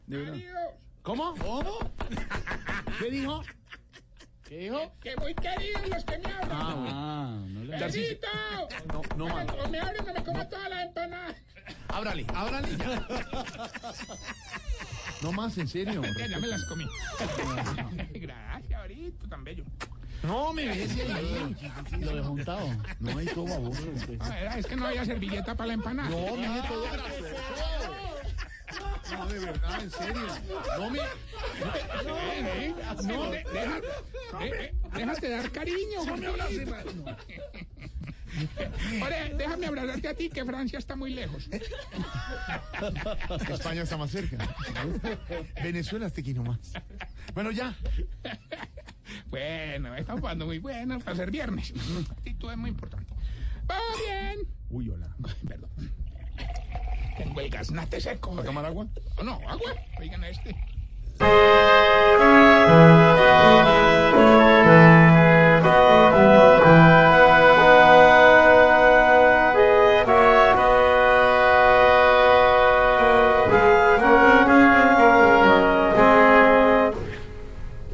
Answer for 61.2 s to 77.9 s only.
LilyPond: <<
  \new Staff \with { instrumentName = "clarinet" } { \time 4/4 \tempo 4 = 122 dis''2 e''2 | dis''4 e''4 cis''4 b'4~ | b'4 dis''4 e''4 g''4 | fis''1~ |
fis''4 dis''4 e''4 dis''4~ | dis''1~ | dis''4 f''4 fis''4 f''4~ | f''4 dis''2. | }
  \new Staff \with { instrumentName = "oboe" } { \time 4/4 c''2 cis''4 b'4~ | b'2~ b'8 a'4. | gis'4 b'2.~ | b'1~ |
b'2 cis''4 b'4~ | b'1~ | b'2 ais'4 gis'4 | ais'2 gis'2 | }
  \new Staff \with { instrumentName = "trombone" } { \time 4/4 gis'1 | fis'4 e'2.~ | e'4 fis'4 b4 e'4~ | e'4 dis'2.~ |
dis'4 gis'4 fis'2~ | fis'1~ | fis'4 gis'4 cis'2~ | cis'2 c'2 | }
  \new Staff \with { instrumentName = "double bass" } { \time 4/4 gis2 cis'4 e4 | b8 a8 gis4 a4 e4~ | e4 b8 a8 g8 fis8 e4 | b1~ |
b2 ais4 b4~ | b1 | ais4 gis4 ais8 c'8 cis'8 c'8 | ais8 gis8 fis4 gis2 | }
>>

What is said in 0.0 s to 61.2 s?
De verdad. ¿Cómo? ¿Cómo? ¿Qué dijo? ¿Qué dijo? Que muy queridos los que me abren. Ah, no le. No, no, man. O me abren o me como todas las empanadas. Ábrale, ábrale ya. No más, en serio. Ya, ya me las comí. Gracias, ahorita, tan bello. No, me ahí. Lo dejó untado. No hay baboso. No, era- es que no había servilleta para la empanada. No, mire todo No, de verdad, en serio. No me. Eh, eh, No, deja- Eh, eh, déjate dar cariño, No me abrace, Ore, déjame abrazarte a ti, que Francia está muy lejos. España está más cerca. Venezuela está aquí nomás. Bueno, ya. Bueno, estamos jugando muy bueno para ser viernes. Actitud es muy importante. ¡Vamos bien! Uy, hola. Perdón. Tengo el gaznate seco. ¿Va a tomar agua? Oh, no, agua. Oigan este.